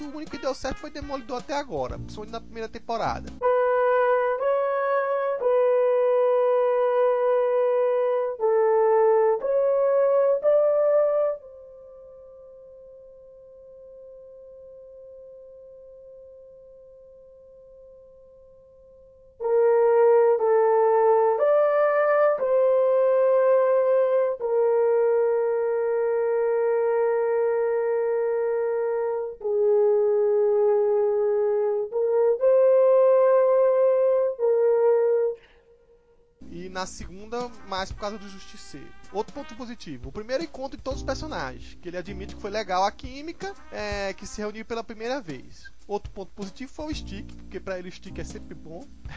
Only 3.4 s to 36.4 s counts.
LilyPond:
\new Staff \with { instrumentName = "horn" } { \time 4/4 \tempo 4 = 60 b'4 cis''4 b'2~ | b'4 a'4 cis''4 d''4 | c''1~ | c''1 |
ais'4 a'4 d''4 c''4~ | c''4 ais'2.~ | ais'2 gis'2~ | gis'8 ais'8 c''2 ais'4 | }